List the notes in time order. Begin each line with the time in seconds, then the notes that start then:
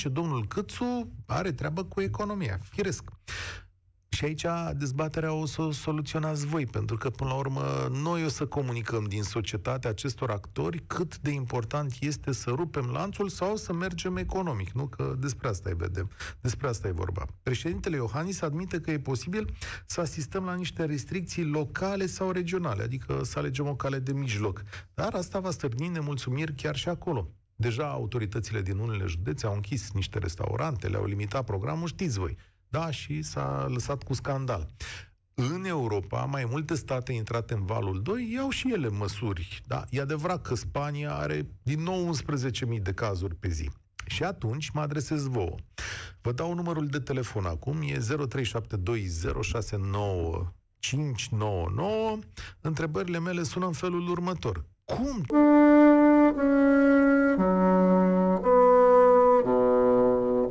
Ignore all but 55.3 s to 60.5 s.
55.30 D4
56.35 C#4
57.37 F#3
58.42 B3
59.43 B2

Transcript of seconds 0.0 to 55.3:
ce domnul Câțu are treabă cu economia, firesc. Și aici dezbaterea o să o soluționați voi, pentru că, până la urmă, noi o să comunicăm din societatea acestor actori cât de important este să rupem lanțul sau să mergem economic, nu? Că despre asta e vedem. Despre asta e vorba. Președintele Iohannis admite că e posibil să asistăm la niște restricții locale sau regionale, adică să alegem o cale de mijloc. Dar asta va stârni nemulțumiri chiar și acolo. Deja autoritățile din unele județe au închis niște restaurante, le-au limitat programul, știți voi. Da, și s-a lăsat cu scandal. În Europa, mai multe state intrate în valul 2 iau și ele măsuri. Da, e adevărat că Spania are din nou 11.000 de cazuri pe zi. Și atunci mă adresez vouă. Vă dau numărul de telefon acum, e 0372069599. Întrebările mele sună în felul următor. Cum